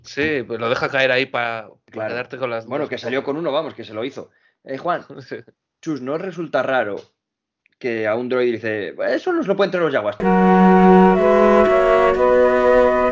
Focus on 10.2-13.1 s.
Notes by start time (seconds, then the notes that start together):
10.20 F#3 F#4 A#4 F#5
11.14 G#3 B4 E5
11.67 A#3 C#5
12.15 B3 B4 D#5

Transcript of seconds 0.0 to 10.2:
Sí, pues lo deja caer ahí para Claro. quedarte con las. Bueno, que salió con uno, vamos, que se lo hizo. Eh, Juan, Chus, ¿no resulta raro que a un droid dice, eso nos lo pueden traer los yaguas?